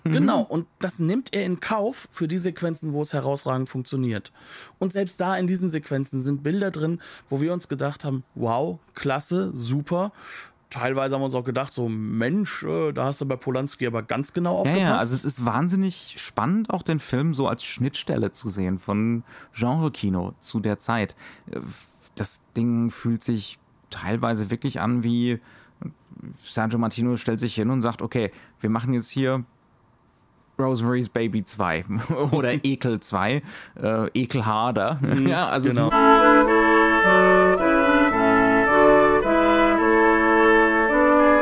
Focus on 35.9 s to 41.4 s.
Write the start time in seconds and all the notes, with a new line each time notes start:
35.90 A3 C#4 E4 A4
36.19 D4 B4
36.45 E4 A4 C#5
37.02 F#3 F#4 D5
37.56 C#3 E4 B4 E5
37.83 D4
38.09 A2 C#4 A4
38.66 D3 F#4 D5
39.20 G#3 E4 B4 E5
39.76 A3 A4 C#5
40.87 B3 D4 D5
41.18 G#4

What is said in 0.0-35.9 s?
Genau, und das nimmt er in Kauf für die Sequenzen, wo es herausragend funktioniert. Und selbst da in diesen Sequenzen sind Bilder drin, wo wir uns gedacht haben, wow, klasse, super. Teilweise haben wir uns auch gedacht, so Mensch, äh, da hast du bei Polanski aber ganz genau Ja, aufgepasst. ja, also es ist wahnsinnig spannend, auch den Film so als Schnittstelle zu sehen von Genre-Kino zu der Zeit. Das Ding fühlt sich teilweise wirklich an wie Sergio Martino stellt sich hin und sagt, okay, wir machen jetzt hier Rosemary's Baby 2 oder Ekel 2, äh, Ekelharder. ja, also genau.